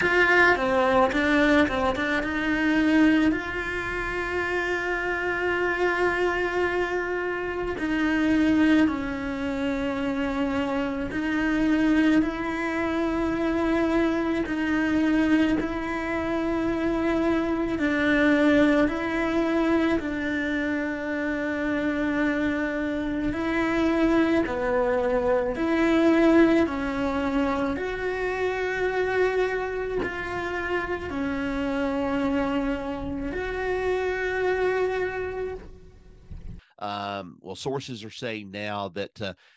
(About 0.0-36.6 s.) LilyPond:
\new Staff \with { instrumentName = "cello" } { \time 4/4 \tempo 4 = 54 f'8 c'8 d'8 c'16 d'16 dis'4 f'4~ | f'2. dis'4 | cis'2 dis'4 e'4~ | e'4 dis'4 e'2 |
d'4 e'4 d'2~ | d'4 e'4 b4 e'4 | cis'4 fis'2 f'4 | cis'2 fis'2 | }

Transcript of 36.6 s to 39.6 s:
Um, well, sources are saying now that